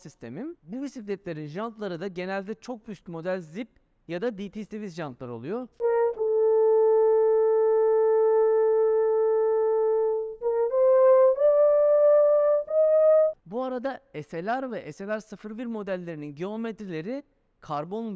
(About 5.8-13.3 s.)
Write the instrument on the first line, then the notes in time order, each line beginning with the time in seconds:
horn
5.80 A#4
6.16 A4
10.41 A#4
10.70 C5
11.35 D5
12.67 D#5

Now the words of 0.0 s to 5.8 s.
sistemi. Bu bisikletlerin jantları da genelde çok üst model zip ya da DT Series jantlar oluyor.